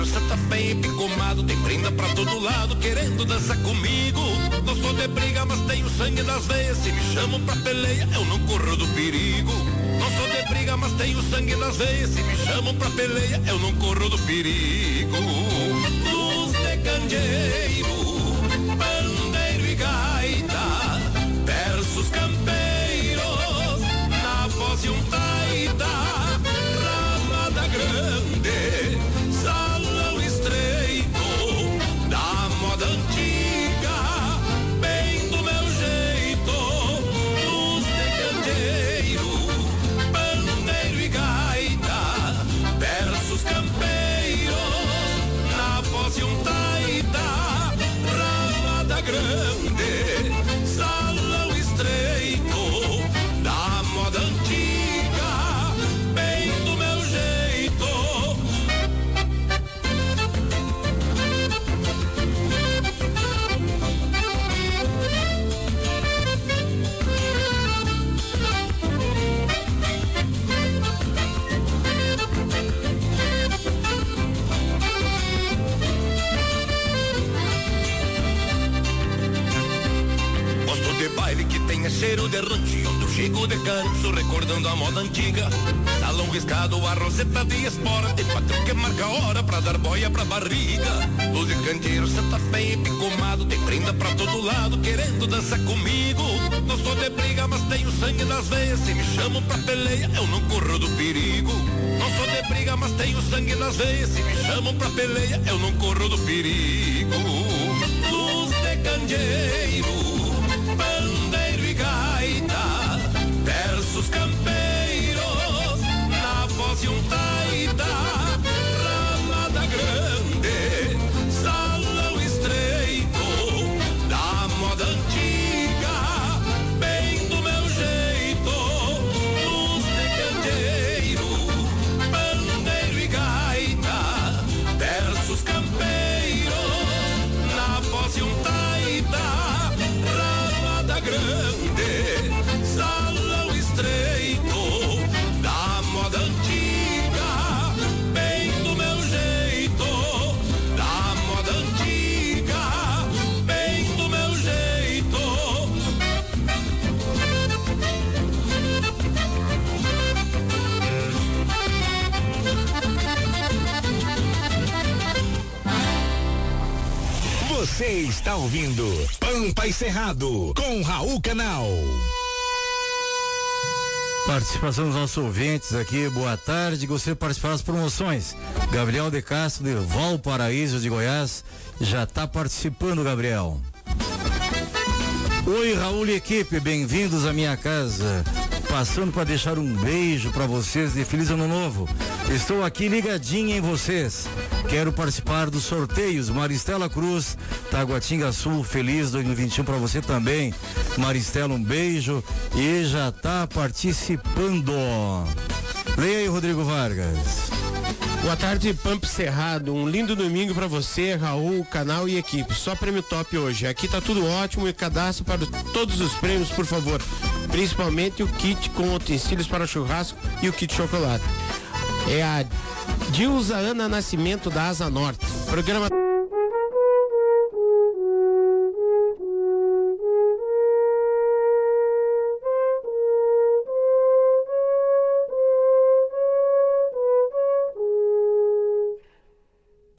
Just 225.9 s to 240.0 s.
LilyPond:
\new Staff \with { instrumentName = "horn" } { \time 4/4 \tempo 4 = 147 fis'4 gis'8 ais'8 b'4 ais'4 | gis'4 fis'2 gis'4 | fis'2 gis'4 ais'4~ | ais'1 |
c''4 ais'2 c''4~ | c''4 cis''2 c''4~ | c''4 cis''2 b'4 | cis''4 gis'2. | }